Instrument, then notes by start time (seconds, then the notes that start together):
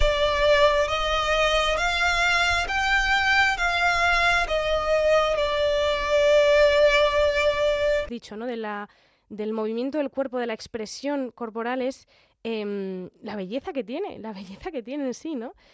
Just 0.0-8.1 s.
violin
0.00 D5
0.88 D#5
1.77 F5
2.67 G5
3.57 F5
4.47 D#5
5.36 D5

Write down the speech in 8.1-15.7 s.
dicho, ¿no? De la, del movimiento del cuerpo, de la expresión corporal es em, la belleza que tiene, la belleza que tiene en sí, ¿no?